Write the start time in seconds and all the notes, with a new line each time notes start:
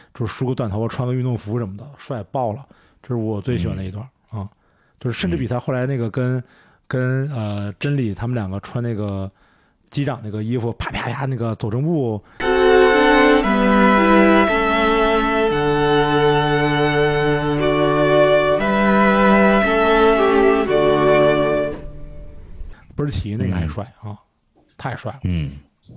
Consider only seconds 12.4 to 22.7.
12.40 C4 F#4 A4 F#5
12.92 D4
13.42 G3 B3 B4 E5
13.97 E4
14.48 A3 C#4 A4
15.49 D3 D4 F#5
17.59 F#4 D5
18.58 G3 B4 E5
19.63 A3 C#4 A4
20.17 G4
20.66 D3 A3 F#4 D5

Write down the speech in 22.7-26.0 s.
倍儿齐，那个还帅啊，太帅了。嗯